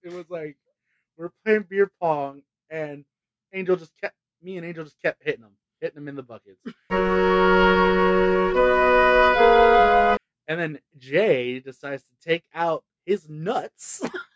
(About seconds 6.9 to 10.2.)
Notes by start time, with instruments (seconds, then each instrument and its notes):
6.90 bassoon F#3, clarinet F#4, oboe A#4, flute C#5
8.52 bassoon B3, oboe B4, flute D#5
9.33 bassoon A#3, clarinet G#4, flute F5
9.78 bassoon G#3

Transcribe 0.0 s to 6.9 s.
It was like we're playing beer pong and Angel just kept me and Angel just kept hitting him, hitting him in the buckets.